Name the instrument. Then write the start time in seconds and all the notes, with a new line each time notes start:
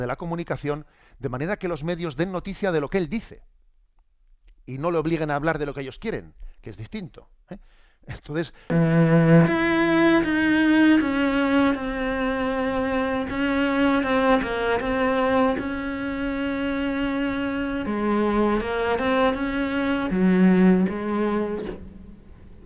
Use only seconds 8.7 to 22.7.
cello
8.70 E3
9.47 E4
10.23 D#4
11.00 C#4
11.74 C4
13.29 C#4
14.03 C4
14.41 A#3
14.80 C4
15.58 C#4
17.86 G#3
18.60 A#3
18.98 C4
19.34 C#4
20.10 F#3
20.89 G#3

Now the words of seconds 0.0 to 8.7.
de la comunicación de manera que los medios den noticia de lo que él dice y no le obliguen a hablar de lo que ellos quieren, que es distinto. ¿eh? Entonces,